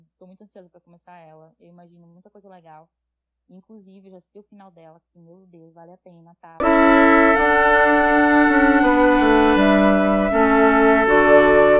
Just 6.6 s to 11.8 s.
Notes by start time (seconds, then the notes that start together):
6.60 C#4 E4 A4 E5
7.35 D4 F#5
8.48 C#4
8.82 B3 B4
9.19 A3
9.55 G3 E5
10.30 A3 C#4 A4
11.06 D3 F#4 D5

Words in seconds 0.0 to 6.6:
tô muito ansiosa para começar ela. Eu imagino muita coisa legal. Inclusive, já sei o final dela, que meu Deus, vale a pena, tá?